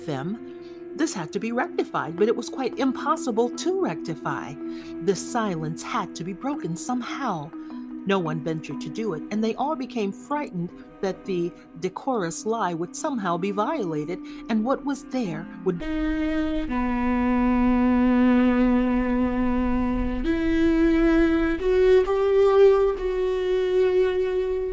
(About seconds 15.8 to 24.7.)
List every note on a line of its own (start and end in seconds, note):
15.80 16.68 D#4
16.68 20.24 B3
20.24 21.58 E4
21.59 22.04 F#4
22.05 22.95 G4
22.98 24.72 F#4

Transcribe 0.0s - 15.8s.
them. This had to be rectified, but it was quite impossible to rectify. This silence had to be broken somehow. No one ventured to do it, and they all became frightened that the decorous lie would somehow be violated, and what was there would